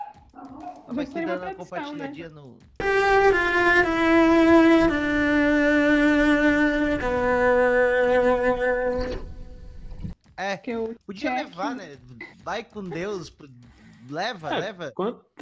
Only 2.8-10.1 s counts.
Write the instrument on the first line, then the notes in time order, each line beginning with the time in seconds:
cello
2.80 G4
3.32 F4
3.83 E4
4.89 D4
7.01 B3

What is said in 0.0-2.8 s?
Vai que saiu uma compartilhadinha no.